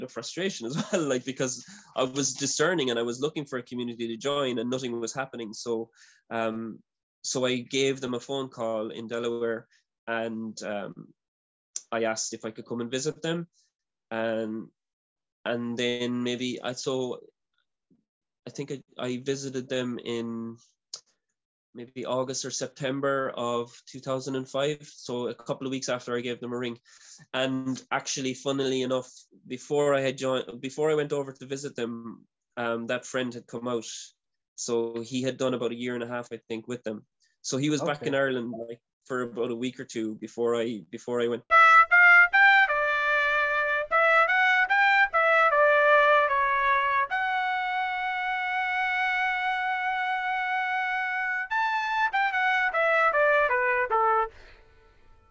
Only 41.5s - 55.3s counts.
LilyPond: \new Staff \with { instrumentName = "trumpet" } { \time 4/4 \tempo 4 = 150 e''4 f''4 g''4 d''4~ | d''2 e''4 fis''4 | g''4 e''4 d''2 | cis''2 fis''2~ |
fis''1~ | fis''1~ | fis''4 a''4. g''8 fis''4 | e''4 d''4 b'4 a'4 | }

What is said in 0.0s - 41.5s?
of frustration as well like because i was discerning and i was looking for a community to join and nothing was happening so um so I gave them a phone call in Delaware and um, I asked if I could come and visit them. And and then maybe I so I think I, I visited them in maybe August or September of 2005. So a couple of weeks after I gave them a ring. And actually, funnily enough, before I had joined, before I went over to visit them, um, that friend had come out. So he had done about a year and a half, I think, with them. So he was okay. back in Ireland like for about a week or two before I before I went